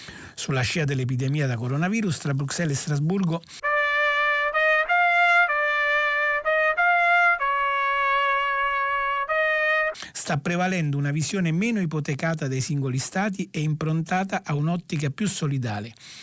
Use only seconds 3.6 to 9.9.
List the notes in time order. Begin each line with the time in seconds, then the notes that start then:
3.62 D5
4.53 D#5
4.88 F5
5.48 D5
6.44 D#5
6.76 F5
7.39 C#5
9.28 D#5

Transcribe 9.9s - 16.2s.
sta prevalendo una visione meno ipotecata dai singoli Stati e improntata a un'ottica più solidale.